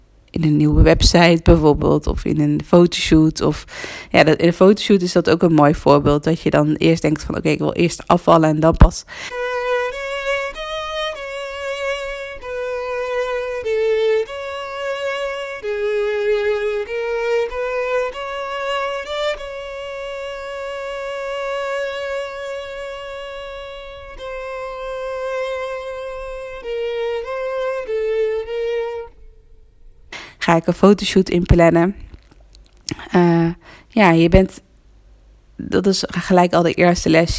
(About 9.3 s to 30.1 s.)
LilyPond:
\new Staff \with { instrumentName = "violin" } { \time 4/4 \tempo 4 = 97 b'4 cis''4 dis''4 cis''4~ | cis''4 b'2 a'4 | cis''2~ cis''16 gis'4.~ gis'16~ | gis'16 ais'4 b'4 cis''4. d''16~ |
d''16 cis''2.~ cis''8.~ | cis''1 | c''1 | ais'4 c''4 a'4 ais'4 | }